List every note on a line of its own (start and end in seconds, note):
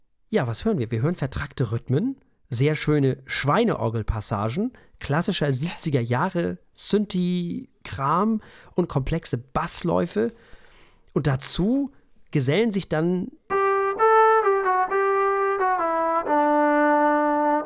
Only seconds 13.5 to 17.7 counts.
13.50 13.96 G4
13.98 14.43 A4
14.43 14.64 G4
14.64 14.87 F#4
14.90 15.59 G4
15.59 15.79 F#4
15.79 16.25 E4
16.26 17.64 D4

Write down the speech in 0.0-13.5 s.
ja, was hören wir? Wir hören vertrackte Rhythmen, sehr schöne Schweineorgelpassagen, klassischer 70er Jahre Synthi-Kram und komplexe Bassläufe. Und dazu gesellen sich dann